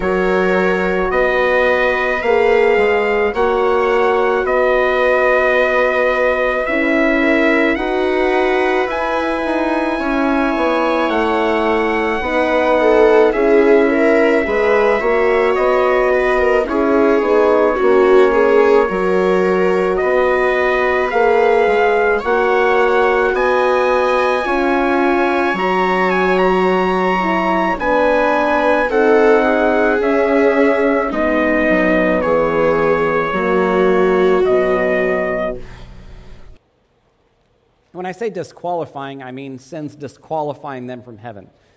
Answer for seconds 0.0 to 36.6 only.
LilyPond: <<
  \new Staff \with { instrumentName = "trumpet" } { \time 4/4 \tempo 4 = 54 cis''4 dis''4 f''4 fis''4 | dis''2 e''4 fis''4 | gis''2 fis''2 | e''2 dis''4 cis''4~ |
cis''2 dis''4 f''4 | fis''4 gis''2 ais''8 gis''16 ais''16~ | ais''4 gis''4 fis''4 e''4 | dis''4 cis''2 dis''4 | }
  \new Staff \with { instrumentName = "viola" } { \time 4/4 ais'4 b'2 cis''4 | b'2~ b'8 ais'8 b'4~ | b'4 cis''2 b'8 a'8 | gis'8 ais'8 b'8 cis''4 b'16 ais'16 gis'4 |
fis'8 gis'8 ais'4 b'2 | cis''4 dis''4 cis''2~ | cis''4 b'4 a'8 gis'4. | dis'4 gis'4 fis'2 | }
  \new Staff \with { instrumentName = "horn" } { \time 4/4 fis'2 gis'4 fis'4~ | fis'2 e'4 fis'4 | e'2. dis'4 | e'4 gis'8 fis'4. e'8 dis'8 |
cis'4 fis'2 gis'4 | fis'2 f'4 fis'4~ | fis'8 e'8 d'4 dis'4 cis'4 | b2 ais4 fis4 | }
  \new Staff \with { instrumentName = "bassoon" } { \time 4/4 fis4 b4 ais8 gis8 ais4 | b2 cis'4 dis'4 | e'8 dis'8 cis'8 b8 a4 b4 | cis'4 gis8 ais8 b4 cis'8 b8 |
ais4 fis4 b4 ais8 gis8 | ais4 b4 cis'4 fis4~ | fis4 b4 c'4 cis'4 | gis8 fis8 e4 fis4 b,4 | }
>>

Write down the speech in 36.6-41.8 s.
When I say disqualifying, I mean sins disqualifying them from heaven.